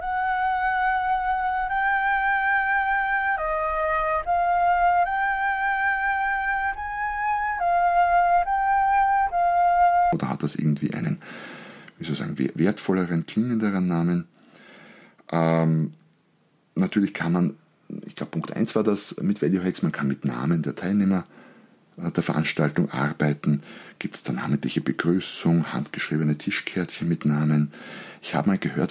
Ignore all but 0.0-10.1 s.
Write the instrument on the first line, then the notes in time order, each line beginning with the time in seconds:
flute
0.00 F#5
1.69 G5
3.37 D#5
4.25 F5
5.04 G5
6.75 G#5
7.59 F5
8.45 G5
9.30 F5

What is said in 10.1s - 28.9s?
oder hat das irgendwie einen, wie soll ich sagen, wertvolleren, klingenderen Namen? Ähm, natürlich kann man, ich glaube Punkt 1 war das mit Value Hacks, man kann mit Namen der Teilnehmer der Veranstaltung arbeiten. Gibt es da namentliche Begrüßung, handgeschriebene Tischkärtchen mit Namen. Ich habe mal gehört